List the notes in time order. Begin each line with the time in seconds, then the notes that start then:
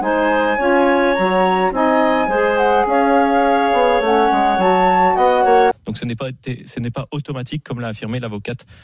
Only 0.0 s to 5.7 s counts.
0.00 G#3 D#4 C5 G#5
0.57 C#4 F4 C#5
1.14 F#3 F#4 A#5
1.71 C4 D#4 D#5 G#5
2.27 G#3 G#4 C5
2.57 F#5
2.85 C#4 C#5 F5
3.73 B3
4.00 A3 C#4 F#5
4.32 G#3
4.57 F#3 F#4 A5
5.15 B3 D#5 F#5
5.43 A#3 C#5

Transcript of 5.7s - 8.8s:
Donc ce n'est pas, été- ce n'est pas automatique comme l'a affirmé l'avocate